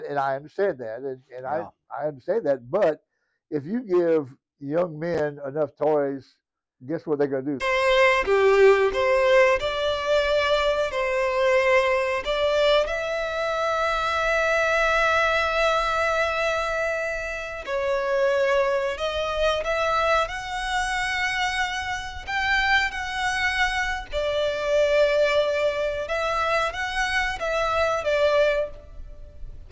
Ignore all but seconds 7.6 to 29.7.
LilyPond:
\new Staff \with { instrumentName = "violin" } { \time 4/4 \tempo 4 = 91 c''4 g'4 c''4 d''4~ | d''4 c''2 d''4 | e''1~ | e''2.~ e''16 cis''8.~ |
cis''4~ cis''16 dis''4 e''4 fis''8.~ | fis''2~ fis''16 g''4 fis''8.~ | fis''4 d''2. | e''4 fis''4 e''4 d''4 | }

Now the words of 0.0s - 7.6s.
And I understand that, and, and Yeah. I I understand that. But if you give young men enough toys, guess what they're going to do?